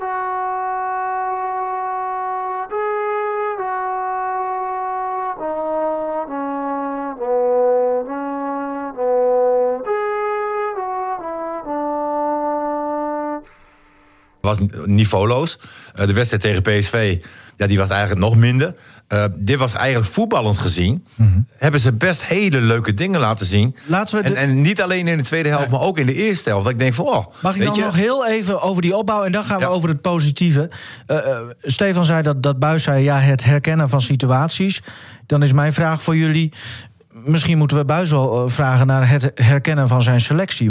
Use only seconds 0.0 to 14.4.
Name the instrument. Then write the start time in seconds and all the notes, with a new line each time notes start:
trombone
0.00 F#4
2.70 G#4
3.57 F#4
5.39 D#4
6.27 C#4
7.16 B3
8.05 C#4
8.93 B3
9.85 G#4
10.75 F#4
11.19 E4
11.64 D4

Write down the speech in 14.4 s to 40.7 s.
was niveauloos. Eh, de wedstrijd tegen PSV, ja, die was eigenlijk nog minder. Dit was eigenlijk voetballend gezien. Hebben ze best hele leuke dingen laten zien. Mhm. Laten we de- en, en niet alleen in de tweede helft, maar ook in de eerste helft. Dat ik denk van, oh, Mag ik dan je, nog heel even over die opbouw en dan gaan we over het positieve. Stefan zei dat, dat Buis zei ja, het herkennen van situaties. Dan is mijn vraag voor jullie. Misschien moeten we Buis wel eh, vragen naar het herkennen van zijn selectie.